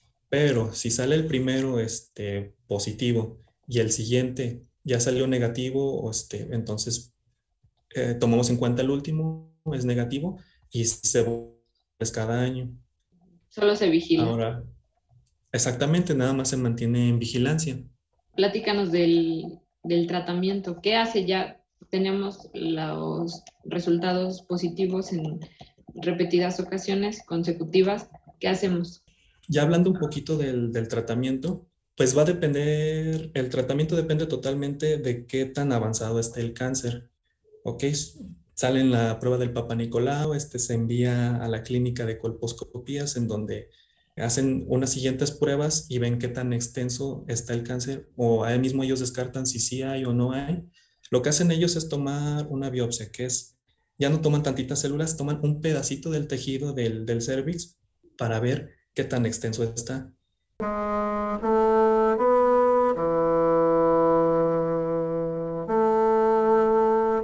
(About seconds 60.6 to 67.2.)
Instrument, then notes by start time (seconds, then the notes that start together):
bassoon
60.60 G#3
61.41 A3
62.17 B3
62.95 E3
65.66 A3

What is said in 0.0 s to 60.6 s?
Pero si sale el primero este, positivo y el siguiente ya salió negativo, este, entonces eh, tomamos en cuenta el último, es negativo, y se es cada año. Solo se vigila. Ahora, exactamente, nada más se mantiene en vigilancia. Platícanos del, del tratamiento. ¿Qué hace ya? Tenemos los resultados positivos en repetidas ocasiones consecutivas. ¿Qué hacemos? Ya hablando un poquito del, tratamiento, pues va a depender, el tratamiento depende totalmente de qué tan avanzado esté el cáncer. ¿Ok? Sale en la prueba del Papa Nicolau, este se envía a la clínica de colposcopías en donde hacen unas siguientes pruebas y ven qué tan extenso está el cáncer o ahí mismo ellos descartan si sí hay o no hay. Lo que hacen ellos es tomar una biopsia, que es, ya no toman tantitas células, toman un pedacito del tejido del, del cervix para ver qué tan extenso está.